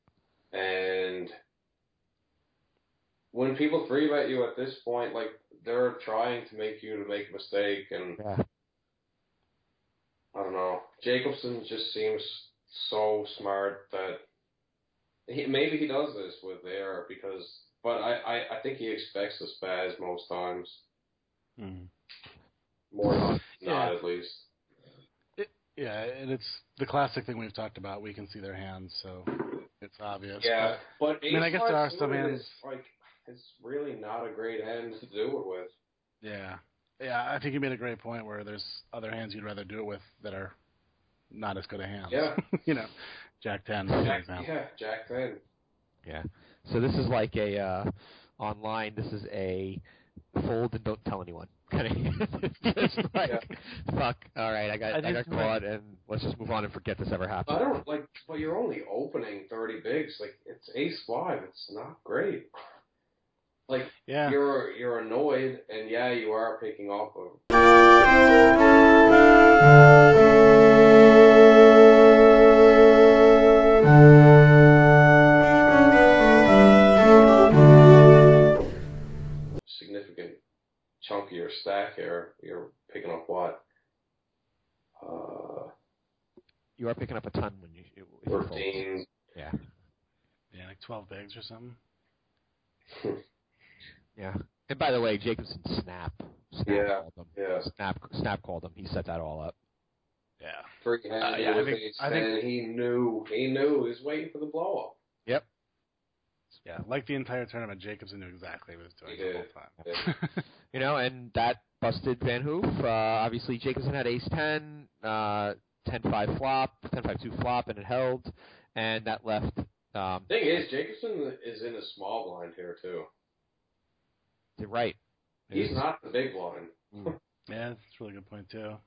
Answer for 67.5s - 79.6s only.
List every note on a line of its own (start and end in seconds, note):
67.50 68.03 A#3
67.50 68.04 F4
67.50 68.04 D5
67.50 68.57 G5
68.03 68.55 C4
68.03 69.60 E4
68.03 68.28 C5
68.28 68.54 A#4
68.55 69.07 C#4
68.55 75.91 A4
68.55 69.10 A5
69.10 69.61 D4
69.10 70.14 F5
69.60 70.13 D3
69.60 70.12 D4
70.12 73.83 A3
70.12 73.81 C#4
70.12 73.82 E5
73.82 75.41 D3
73.82 76.98 D4
73.82 76.46 F#5
75.41 75.67 D4
75.69 75.93 C#4
75.91 76.19 B3
75.91 76.97 B4
76.19 76.46 A3
76.46 76.99 G3
76.46 77.51 E5
76.97 77.51 A3
76.97 77.51 C#4
76.97 77.23 A4
77.27 77.53 G4
77.51 78.57 D3
77.51 78.56 A3
77.51 78.59 F#4
77.51 78.59 D5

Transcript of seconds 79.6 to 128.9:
significant chunk of your stack here. You're picking up what? Uh, You are picking up a ton when you. If you fold. thirteen. Yeah. Yeah, like 12 bigs or something. Yeah. And by the way, Jacobson snap. Snap Snap Yeah, called him. yeah. Snap Snap called him. He set that all up. Yeah. Free hand Uh, yeah, I think- I think- He knew. He knew. He was waiting for the blow up. Yep. Yeah. Like the entire tournament, Jacobson knew exactly what he was doing He the whole time. You know, and that busted Van Hoof. Uh, obviously, Jacobson had ace 10, uh, 10-5 flop, 10-5-2 flop, and it held. And that left, um, Thing is, Jacobson is in a small blind here too. right. He's not the big blind. yeah, that's a really good point too.